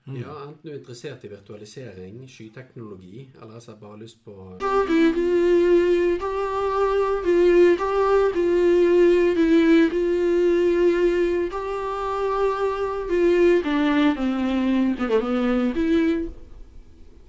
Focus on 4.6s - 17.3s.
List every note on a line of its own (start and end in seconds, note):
4.60 4.87 G4
4.88 5.13 E4
5.13 6.19 F4
6.20 7.24 G4
7.24 7.77 F4
7.78 8.31 G4
8.34 9.36 F4
9.36 9.89 E4
9.91 11.50 F4
11.51 13.09 G4
13.09 13.62 F4
13.64 14.15 D4
14.15 14.95 C4
14.98 15.09 B3
15.09 15.20 A3
15.20 15.73 B3
15.75 16.28 E4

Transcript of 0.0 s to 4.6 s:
Ja, Enten du er interessert i virtualisering, skyteknologi, eller altså bare lyst på,